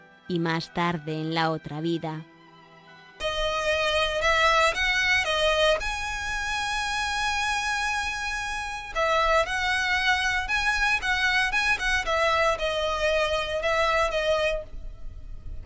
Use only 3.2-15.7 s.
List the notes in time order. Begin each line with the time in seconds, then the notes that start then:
3.20 D#5
4.21 E5
4.74 F#5
5.24 D#5
5.80 G#5
8.95 E5
9.46 F#5
10.47 G#5
11.01 F#5
11.51 G#5
11.78 F#5
12.05 E5
12.58 D#5
13.62 E5
14.10 D#5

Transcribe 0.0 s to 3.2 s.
y más tarde en la otra vida.